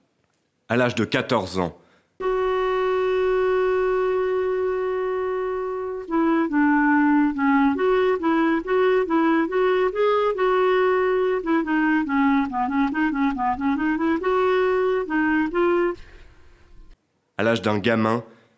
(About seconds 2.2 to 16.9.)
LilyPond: \new Staff \with { instrumentName = "clarinet" } { \time 4/4 \tempo 4 = 140 fis'1~ | fis'1~ | fis'4 e'4 d'2 | cis'4 fis'4 e'4 fis'4 |
e'4 fis'4 gis'4 fis'4~ | fis'4. e'8 dis'4 cis'4 | b8 cis'8 dis'8 cis'8 b8 cis'8 dis'8 e'8 | fis'2 dis'4 f'4 | }